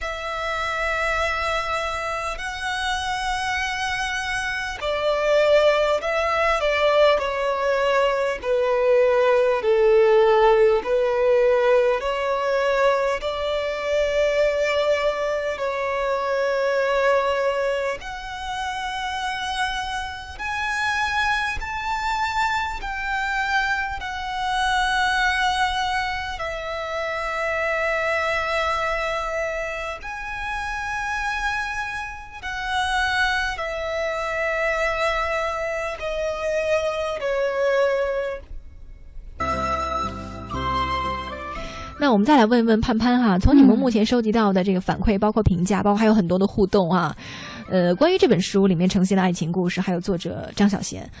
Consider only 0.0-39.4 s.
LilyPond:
\new Staff \with { instrumentName = "violin" } { \time 4/4 \tempo 4 = 50 e''2 fis''2 | d''4 e''8 d''8 cis''4 b'4 | a'4 b'4 cis''4 d''4~ | d''4 cis''2 fis''4~ |
fis''4 gis''4 a''4 g''4 | fis''2 e''2~ | e''4 gis''2 fis''4 | e''2 dis''4 cis''4 | }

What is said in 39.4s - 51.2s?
那我们再来问一问潘潘哈，从你们目前收集到的这个反馈，包括评价，包括还有很多的互动啊。呃，关于这本书里面呈现的爱情故事，还有作者张小娴，